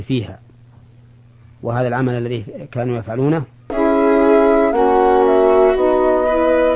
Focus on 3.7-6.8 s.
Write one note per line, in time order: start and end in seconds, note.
3.70 4.72 C#4
3.70 4.71 E4
3.70 4.74 G#4
3.70 4.72 E5
4.71 5.73 A#3
4.71 5.73 C#4
4.71 6.26 F#4
4.71 5.23 F#5
5.25 5.76 E5
5.75 6.75 B3
5.75 6.26 D#4
5.75 6.75 D#5
6.26 6.75 E4
6.26 6.75 B4